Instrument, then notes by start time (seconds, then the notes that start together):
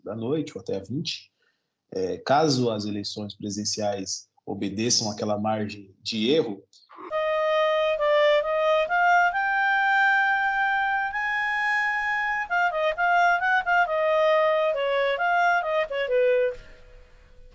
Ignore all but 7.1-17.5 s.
clarinet
7.10 D#5
7.98 D5
8.42 D#5
8.87 F5
9.32 G5
11.12 G#5
12.48 F5
12.71 D#5
12.96 F5
13.40 F#5
13.65 F5
13.86 D#5
14.74 C#5
15.18 F5
15.62 D#5
15.90 C#5
16.08 B4